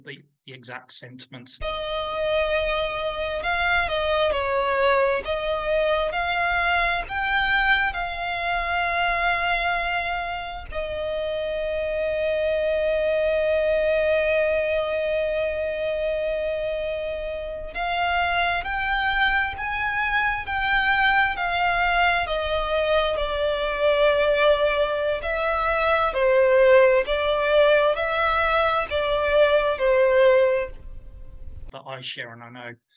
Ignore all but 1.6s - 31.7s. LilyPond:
\new Staff \with { instrumentName = "violin" } { \time 4/4 \tempo 4 = 66 dis''2 f''8 dis''8 cis''4 | dis''4 f''4 g''4 f''4~ | f''2 dis''2~ | dis''1~ |
dis''4.~ dis''16 f''4 g''4 gis''16~ | gis''8. g''4 f''4 dis''4 d''16~ | d''2 e''4 c''4 | d''4 e''4 d''4 c''4 | }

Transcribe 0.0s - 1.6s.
the, the exact sentiments